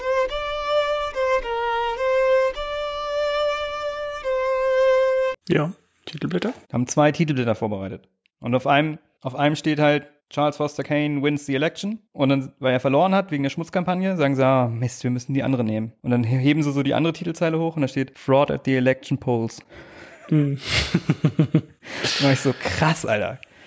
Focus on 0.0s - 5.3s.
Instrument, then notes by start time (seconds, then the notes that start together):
violin
0.00 C5
0.29 D5
1.14 C5
1.42 A#4
1.97 C5
2.55 D5
4.23 C5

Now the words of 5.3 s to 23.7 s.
Ja. Titelblätter? Haben zwei Titelblätter vorbereitet. Und auf einem, auf einem steht halt Charles Foster Kane wins the election. Und dann, weil er verloren hat wegen der Schmutzkampagne, sagen sie, ah, Mist, wir müssen die andere nehmen. Und dann heben sie so die andere Titelzeile hoch und da steht Fraud at the election polls. Hm. Und war ich so, krass, Alter.